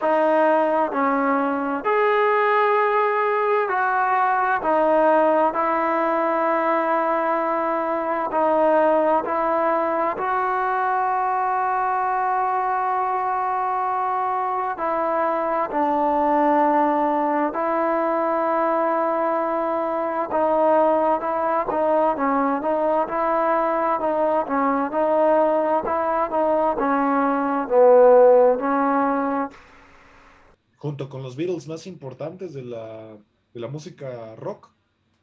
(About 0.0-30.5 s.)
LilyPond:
\new Staff \with { instrumentName = "trombone" } { \time 4/4 \tempo 4 = 65 dis'4 cis'4 gis'2 | fis'4 dis'4 e'2~ | e'4 dis'4 e'4 fis'4~ | fis'1 |
e'4 d'2 e'4~ | e'2 dis'4 e'8 dis'8 | cis'8 dis'8 e'4 dis'8 cis'8 dis'4 | e'8 dis'8 cis'4 b4 cis'4 | }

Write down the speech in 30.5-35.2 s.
junto con los Beatles, más importantes de la, de la música rock.